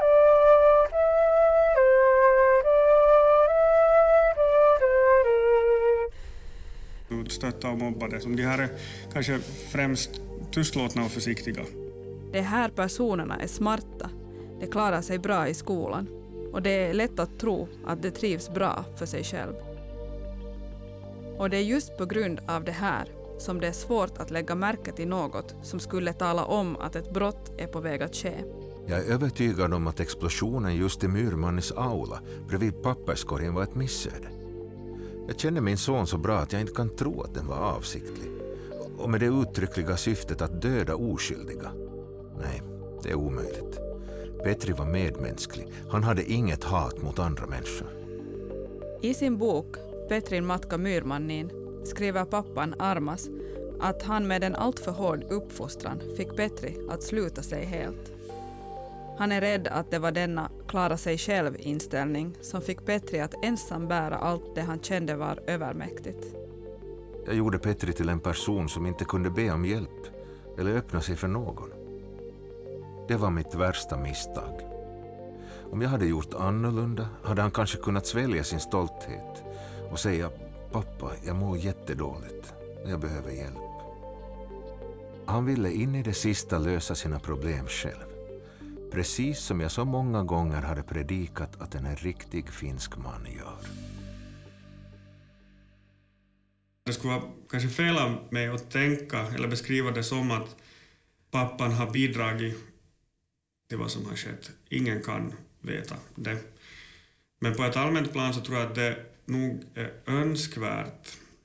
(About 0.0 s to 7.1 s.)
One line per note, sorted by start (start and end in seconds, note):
0.00 0.87 D5
0.91 1.75 E5
1.75 2.62 C5
2.62 3.47 D5
3.47 4.34 E5
4.36 4.79 D5
4.80 5.23 C5
5.23 6.10 A#4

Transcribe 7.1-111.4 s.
utstötta och mobbade. De här är kanske främst tystlåtna och försiktiga. De här personerna är smarta de klarar sig bra i skolan och det är lätt att tro att de trivs bra för sig själv. Och det är just på grund av det här som det är svårt att lägga märke till något som skulle tala om att ett brott är på väg att ske. Jag är övertygad om att explosionen just i Myrmannis aula bredvid papperskorgen var ett missöde. Jag känner min son så bra att jag inte kan tro att den var avsiktlig. Och med det uttryckliga syftet att döda oskyldiga. Nej, det är omöjligt. Petri var medmänsklig. Han hade inget hat mot andra människor. I sin bok Petrin matka Myrmannin skriver pappan Armas att han med en alltför hård uppfostran fick Petri att sluta sig helt. Han är rädd att det var denna klara sig själv-inställning som fick Petri att ensam bära allt det han kände var övermäktigt. Jag gjorde Petri till en person som inte kunde be om hjälp eller öppna sig för någon. Det var mitt värsta misstag. Om jag hade gjort annorlunda hade han kanske kunnat svälja sin stolthet och säga ”pappa, jag mår jättedåligt. Jag behöver hjälp”. Han ville in i det sista lösa sina problem själv. Precis som jag så många gånger hade predikat att en riktig finsk man gör. Det skulle vara kanske fel av mig att tänka eller beskriva det som att pappan har bidragit till vad som har skett. Ingen kan veta det. Men på ett allmänt plan så tror jag att det nog är önskvärt